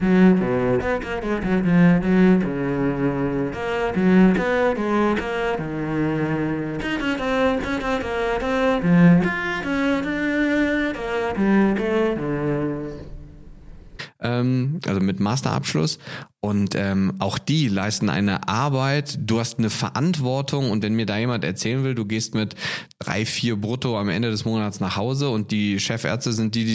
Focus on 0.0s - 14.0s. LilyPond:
\new Staff \with { instrumentName = "cello" } { \time 4/4 \tempo 4 = 148 fis4 b,4 b8 ais8 gis8 fis8 | f4 fis4 cis2~ | cis8. ais4 fis4 b4 gis16~ | gis8. ais4 dis2~ dis16~ |
dis8. dis'8 cis'8 c'4 cis'8 c'8 ais16~ | ais8. c'4 f4 f'4 cis'16~ | cis'8. d'2~ d'16 ais4 | g4 a4 d2 | }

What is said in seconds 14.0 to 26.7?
ähm, also mit Masterabschluss. Und ähm, auch die leisten eine Arbeit. Du hast eine Verantwortung und wenn mir da jemand erzählen will, du gehst mit drei, vier Brutto am Ende des Monats nach Hause und die Chefärzte sind die, die